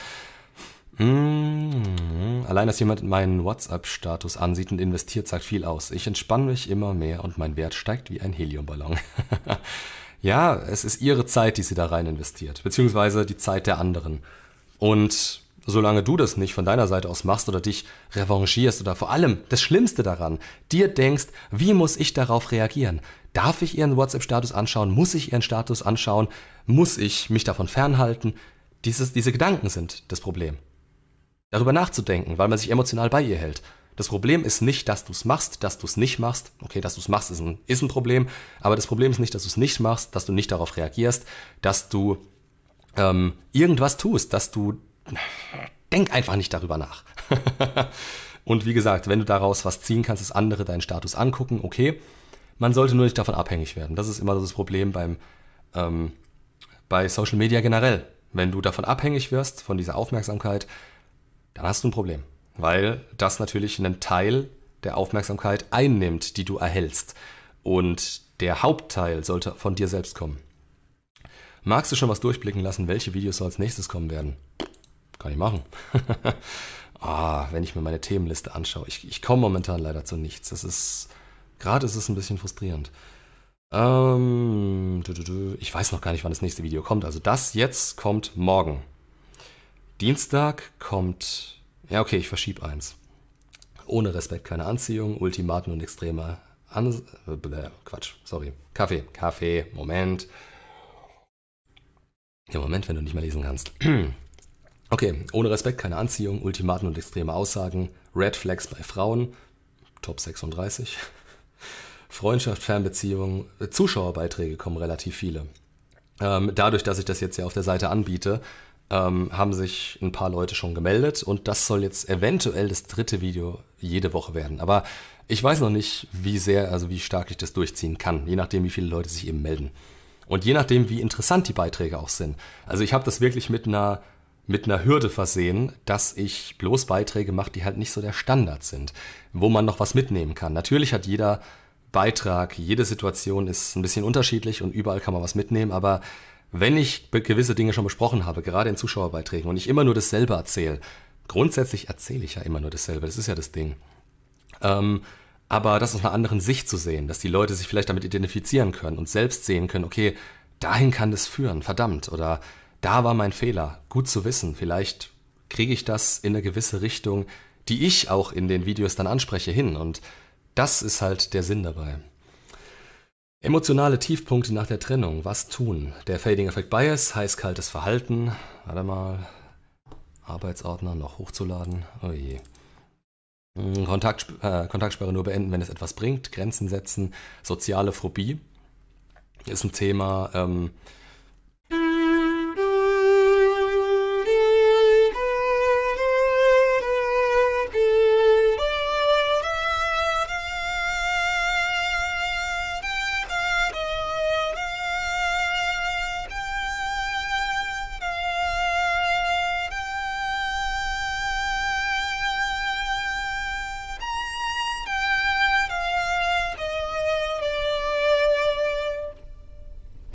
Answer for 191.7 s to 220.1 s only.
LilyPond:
\new Staff \with { instrumentName = "violin" } { \time 4/4 \tempo 4 = 70 e'4 g'2 a'4 | b'4 c''4 b'4 a'4 | d''4 e''4 f''2~ | f''4 g''8 f''8 dis''4 f''4~ |
f''4 g''2 f''4~ | f''4 g''2.~ | g''2 ais''4 g''4 | f''4 dis''4 d''2 | }